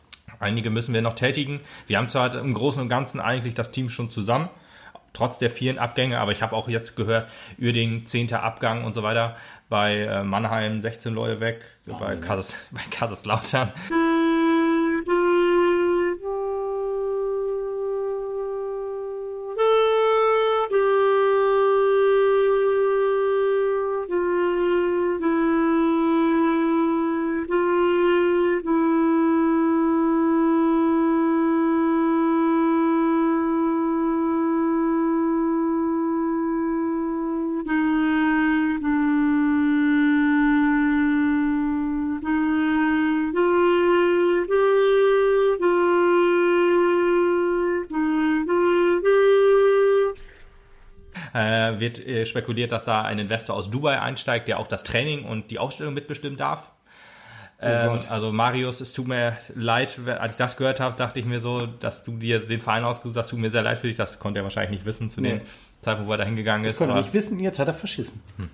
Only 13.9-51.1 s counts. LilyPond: \new Staff \with { instrumentName = "clarinet" } { \time 4/4 \tempo 4 = 53 e'4 f'4 g'2~ | g'4 a'4 g'2~ | g'4 f'4 e'2 | f'4 e'2.~ |
e'1~ | e'4 dis'4 d'2~ | d'4 dis'4 f'4 g'4 | f'2 dis'8 f'8 g'4 | }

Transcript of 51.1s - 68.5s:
äh, wird äh, spekuliert, dass da ein Investor aus Dubai einsteigt, der auch das Training und die Ausstellung mitbestimmen darf. Ähm, Gott. also Marius, es tut mir leid, als ich das gehört habe, dachte ich mir so, dass du dir den Verein ausgesucht hast, tut mir sehr leid für dich. Das konnte er wahrscheinlich nicht wissen zu Nee. dem Zeitpunkt, wo er da hingegangen Das ist. konnte er nicht wissen, jetzt hat er verschissen.